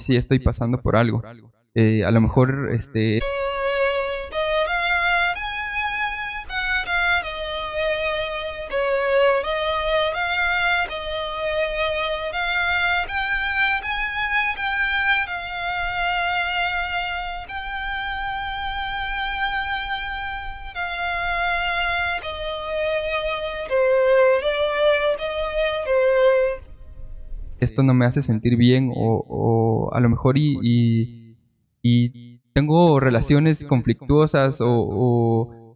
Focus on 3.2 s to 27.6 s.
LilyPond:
\new Staff \with { instrumentName = "violin" } { \time 4/4 \tempo 4 = 82 cis''4. dis''8 f''4 gis''4~ | gis''8 fis''8 f''8 dis''2 cis''8~ | cis''8 dis''4 f''4 dis''4.~ | dis''8 f''4 g''4 gis''4 g''8~ |
g''8 f''2. g''8~ | g''1 | f''2 dis''2 | c''4 d''4 dis''4 c''4 | }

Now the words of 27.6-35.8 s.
esto no me hace sentir bien o, o a lo mejor y, y, y tengo relaciones conflictuosas o